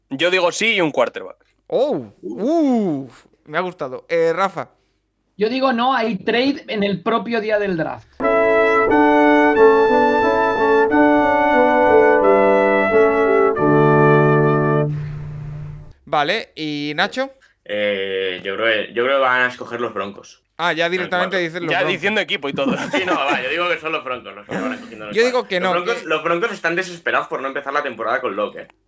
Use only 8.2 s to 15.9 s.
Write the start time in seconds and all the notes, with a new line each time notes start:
8.20 C#4 E4 A4 E5
8.88 D4 F#5
9.55 A3 C#4 A5
9.88 B3 D4
10.21 C#4 E4
10.55 A3 C#4
10.89 D4 F#5
11.20 C#4
11.53 B3 B4
11.89 A3
12.21 G3 E5
12.89 A3 C#4 A4
13.24 G4
13.54 D3 A3 F#4 D5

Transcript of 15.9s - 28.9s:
Vale. ¿Y Nacho? Eh, yo, creo yo creo que van a escoger los broncos. Ah, ya directamente dicen los Ya Broncos. diciendo equipo y todo. Sí, no, va, yo digo que son los broncos los que van Yo digo que no, Los broncos, que- los broncos están desesperados por no empezar la temporada con Locke.